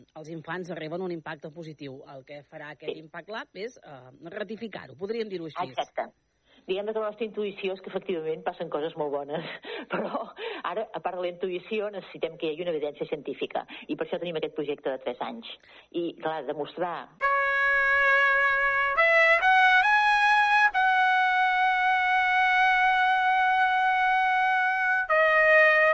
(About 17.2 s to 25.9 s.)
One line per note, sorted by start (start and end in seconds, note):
17.21 18.96 C#5
18.96 19.40 E5
19.41 19.83 F#5
19.83 20.70 G#5
20.73 25.09 F#5
25.09 25.93 D#5